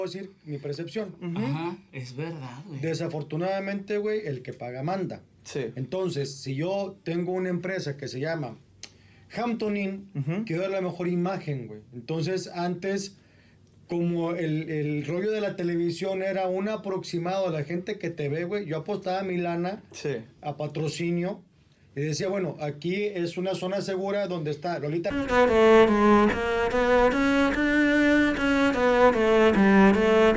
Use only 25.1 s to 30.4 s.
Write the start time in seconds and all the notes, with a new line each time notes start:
25.10 C#4
25.29 B3
25.48 A3
25.87 G#3
26.33 A#3
26.71 B3
27.12 C#4
27.54 D4
28.37 C#4
28.74 B3
29.13 A3
29.55 G3
29.94 A3